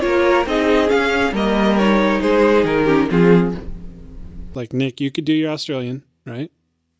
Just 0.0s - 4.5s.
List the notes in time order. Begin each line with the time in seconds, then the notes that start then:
0.00 A#3 F4 A#4 C#5
0.46 C4 D#4 G#4 D#5
0.88 C#4 F5
1.32 G3 A#3 A#4 D#5
1.78 D#4 C#5
2.20 G#3 G#4 C5
2.64 D#3 A#4
2.84 C#4 G4
3.09 F3 C4 F4 G#4